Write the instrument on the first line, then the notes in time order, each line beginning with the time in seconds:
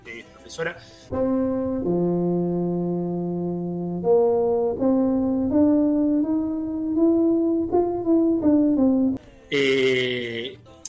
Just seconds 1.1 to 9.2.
tuba
1.12 C4
1.84 F3
4.02 A#3
4.79 C4
5.50 D4
6.22 D#4
6.95 E4
7.72 F4
8.04 E4
8.42 D4
8.76 C4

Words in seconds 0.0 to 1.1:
es eh, profesora,